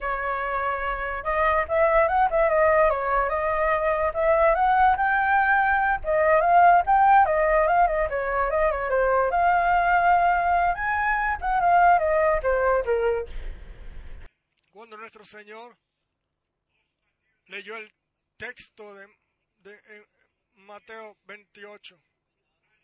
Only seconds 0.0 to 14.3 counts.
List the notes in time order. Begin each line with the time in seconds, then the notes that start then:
0.01 C#5
1.24 D#5
1.68 E5
2.08 F#5
2.30 E5
2.49 D#5
2.90 C#5
3.29 D#5
4.14 E5
4.54 F#5
4.96 G5
6.03 D#5
6.40 F5
6.86 G5
7.25 D#5
7.67 F5
7.87 D#5
8.09 C#5
8.50 D#5
8.71 C#5
8.89 C5
9.30 F5
10.74 G#5
11.41 F#5
11.60 F5
11.98 D#5
12.42 C5
12.85 A#4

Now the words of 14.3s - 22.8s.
cuando nuestro Señor leyó el texto de, Mateo 28.